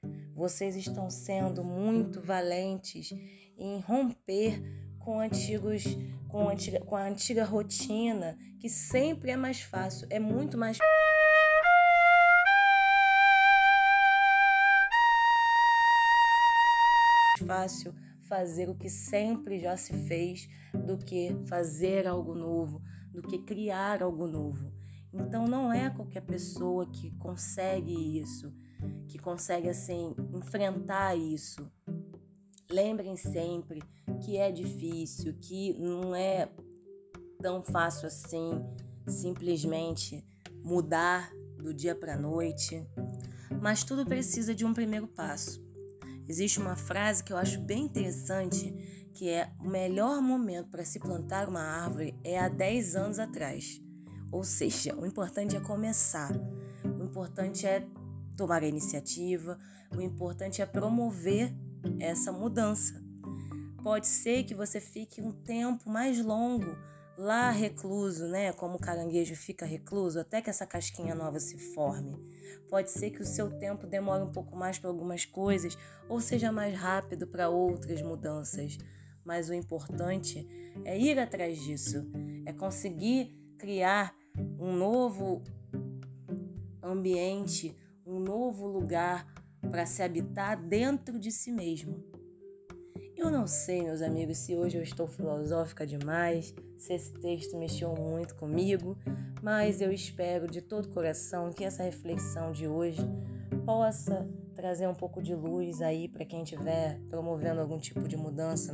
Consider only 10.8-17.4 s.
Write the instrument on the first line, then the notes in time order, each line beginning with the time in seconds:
trumpet
10.80 D#5
11.63 F5
12.45 G5
14.90 A#5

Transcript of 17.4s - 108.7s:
fácil fazer o que sempre já se fez do que fazer algo novo, do que criar algo novo. Então não é qualquer pessoa que consegue isso, que consegue assim enfrentar isso. Lembrem sempre que é difícil, que não é tão fácil assim simplesmente mudar do dia para a noite, mas tudo precisa de um primeiro passo. Existe uma frase que eu acho bem interessante, que é o melhor momento para se plantar uma árvore é há 10 anos atrás. Ou seja, o importante é começar. O importante é tomar a iniciativa, o importante é promover essa mudança. Pode ser que você fique um tempo mais longo lá recluso, né? Como o caranguejo fica recluso até que essa casquinha nova se forme. Pode ser que o seu tempo demore um pouco mais para algumas coisas ou seja mais rápido para outras mudanças. Mas o importante é ir atrás disso, é conseguir criar um novo ambiente, um novo lugar para se habitar dentro de si mesmo. Eu não sei, meus amigos, se hoje eu estou filosófica demais, se esse texto mexeu muito comigo, mas eu espero de todo coração que essa reflexão de hoje possa trazer um pouco de luz aí para quem estiver promovendo algum tipo de mudança